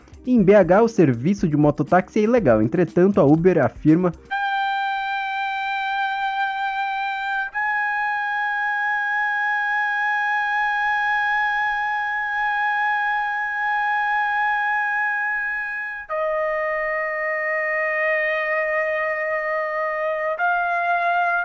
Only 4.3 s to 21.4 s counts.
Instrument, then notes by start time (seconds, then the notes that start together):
trumpet
4.30 G5
7.51 G#5
16.09 D#5
20.38 F5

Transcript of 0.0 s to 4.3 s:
Em BH, o serviço de mototáxi é ilegal, entretanto, a Uber afirma